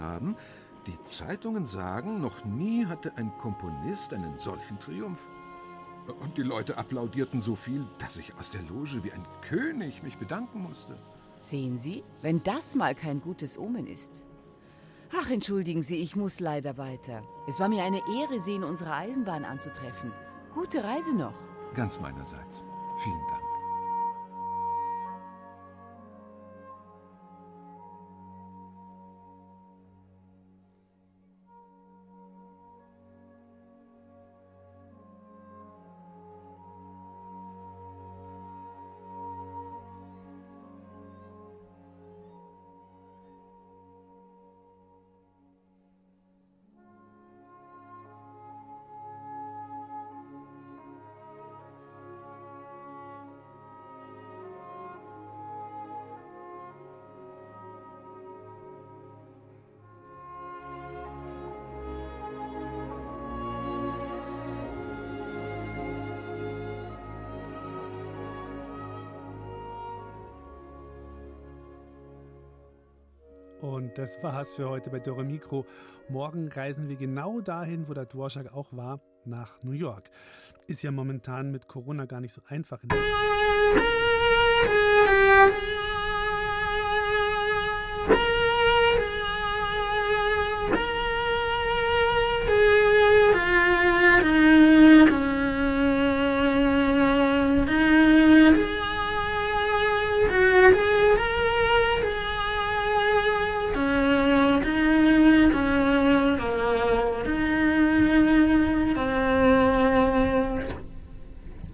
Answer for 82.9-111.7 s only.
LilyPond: \new Staff \with { instrumentName = "cello" } { \time 4/4 \tempo 4 = 69 gis'4 ais'4 gis'8 g'8 gis'4~ | gis'2 ais'4 gis'4~ | gis'4 ais'2 gis'4 | f'4 dis'4 cis'2~ |
cis'4 dis'4 gis'2 | fis'8 gis'8 ais'4 gis'2 | cis'4 dis'4 cis'4 ais4 | dis'2 c'2 | }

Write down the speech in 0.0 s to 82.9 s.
haben, die Zeitungen sagen, noch nie hatte ein Komponist einen solchen Triumph. Und die Leute applaudierten so viel, dass ich aus der Loge wie ein König mich bedanken musste. Sehen Sie, wenn das mal kein gutes Omen ist. Ach, entschuldigen Sie, ich muss leider weiter. Es war mir eine Ehre, Sie in unserer Eisenbahn anzutreffen. Gute Reise noch. Ganz meinerseits. Vielen Dank. Und das war's für heute bei Dore Mikro. Morgen reisen wir genau dahin, wo der Dvorak auch war, nach New York. Ist ja momentan mit Corona gar nicht so einfach in